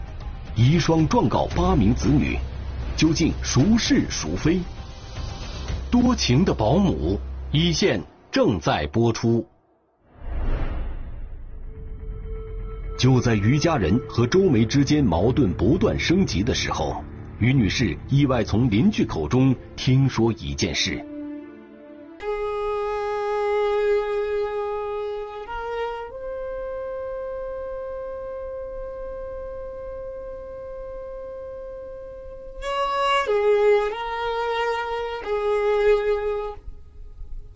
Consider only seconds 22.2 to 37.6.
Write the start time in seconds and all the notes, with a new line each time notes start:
22.20 G#4
25.45 A#4
26.10 C5
32.62 C#5
33.27 G#4
33.92 A#4
35.24 G#4